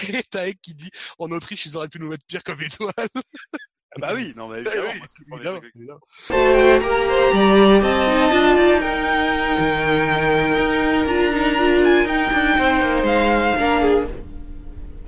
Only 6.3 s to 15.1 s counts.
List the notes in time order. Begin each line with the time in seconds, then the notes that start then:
6.30 A3 F#4 C5 A5
6.53 G5
6.79 A#3 G4 A#4 A#5
7.08 C5
7.32 G3 D5
7.82 C4 D#5 A5
8.07 D#4
8.30 D4 F4
8.56 D#4 D5
8.80 D#4 A#4 G5
9.58 D#3
10.56 D#4
11.05 D4 F4 A#5
11.32 D#4
11.58 F4
11.84 G#5
12.04 D#4 G5
12.32 D4
12.57 C4 C5
12.81 A#3
13.02 G#3 F5
13.57 A#3 D4 A#4
13.81 G#4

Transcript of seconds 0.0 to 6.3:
Taek qui dit en Autriche ils auraient pu nous mettre pire comme étoile. Ah bah oui, non mais Eh évidemment, oui, moi, c'est le premier évidemment.